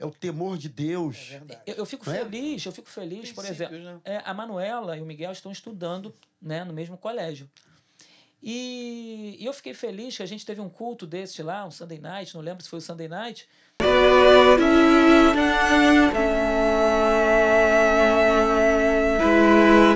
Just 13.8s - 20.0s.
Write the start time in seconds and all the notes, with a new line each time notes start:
13.80 B3 F#4 B4 D5
14.56 C#4 E4 A4 E5
15.33 D4 F#5
16.12 A3 C#4 E5
19.19 G#3 E4 B4